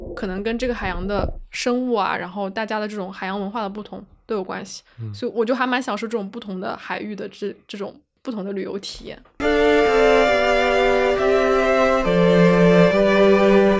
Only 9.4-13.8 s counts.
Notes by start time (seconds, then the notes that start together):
9.40 D4 A4 D5 F5
9.87 C4
10.26 B3 G4
11.17 C4 E5
11.61 C5
12.04 F3 A4 D5
12.90 G3 G4 B4